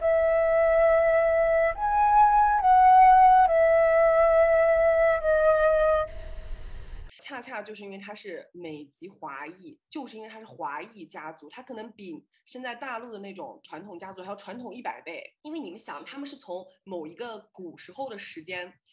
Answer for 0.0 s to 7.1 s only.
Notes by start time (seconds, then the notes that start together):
0.00 E5
1.74 G#5
2.60 F#5
3.47 E5
5.20 D#5